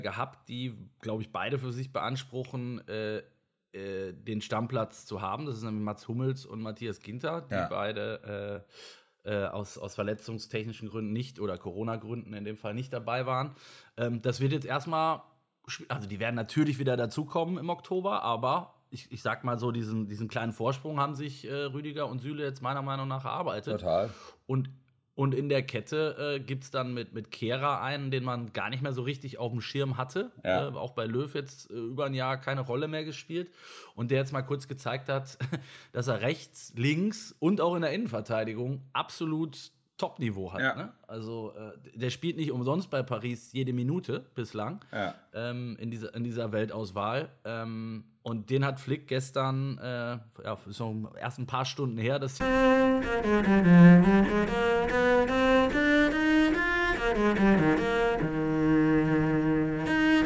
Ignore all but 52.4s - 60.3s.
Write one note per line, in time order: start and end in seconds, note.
52.40 53.02 C4
53.03 53.23 A#3
53.23 53.44 G#3
53.45 53.63 G3
53.63 54.03 F3
54.03 54.24 G3
54.28 54.47 G#3
54.47 54.88 A#3
54.90 55.28 B3
55.28 55.69 C4
55.73 56.11 D4
56.11 56.53 D#4
56.55 56.96 F4
56.96 57.15 A#3
57.15 57.36 G#3
57.37 57.58 G3
57.58 57.77 D#3
57.77 58.18 A#3
58.21 59.86 D#3
59.86 60.25 D#4